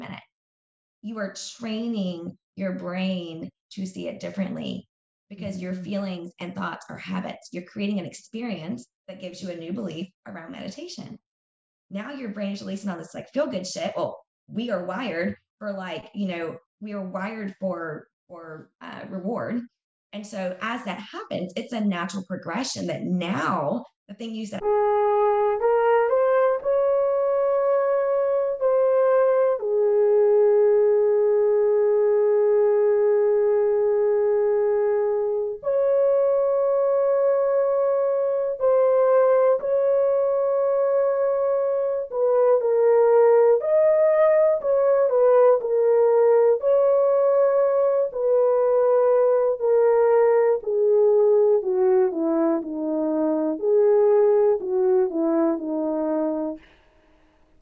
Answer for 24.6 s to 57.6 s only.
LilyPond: \new Staff \with { instrumentName = "horn" } { \time 4/4 \tempo 4 = 60 gis'4 ais'8 c''8 cis''2 | c''4 gis'2.~ | gis'2. cis''4~ | cis''2 c''4 cis''4~ |
cis''4. b'8 ais'4 dis''4 | cis''8 b'8 ais'4 cis''4. b'8~ | b'4 ais'4 gis'4 fis'8 e'8 | dis'4 gis'4 fis'8 e'8 dis'4 | }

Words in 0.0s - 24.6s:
minute. You are training your brain to see it differently because your mm-hmm. feelings and thoughts are habits. You're creating an experience that gives you a new belief around meditation. Now your brain is releasing all this like feel good shit. Well, we are wired for like, you know, we are wired for for uh, reward. And so as that happens, it's a natural progression that now the thing you said